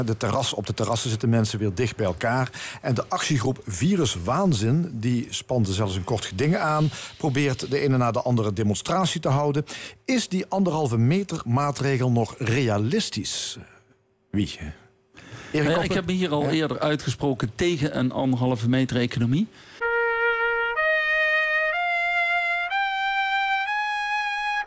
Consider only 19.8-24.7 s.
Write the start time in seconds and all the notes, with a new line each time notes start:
19.80 A#4
20.75 D#5
21.72 F5
22.69 G5
23.66 G#5